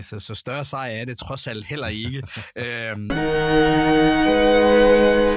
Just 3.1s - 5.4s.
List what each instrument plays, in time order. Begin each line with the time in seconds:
3.10 cello D#3, viola D#4, violin A#4 F#5
4.25 cello G#3, violin B4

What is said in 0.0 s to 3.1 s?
så, så større sejr er det trods alt heller ikke øh,